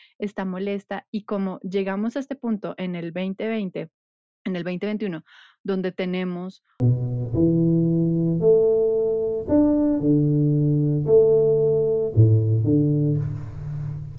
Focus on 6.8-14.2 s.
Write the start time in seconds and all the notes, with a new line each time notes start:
6.80 B2
7.34 E3
8.40 A3
9.48 D4
9.99 D3
11.06 A3
12.15 A2
12.64 D3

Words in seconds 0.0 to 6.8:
está molesta y como llegamos a este punto en el 2020, en el 2021, donde tenemos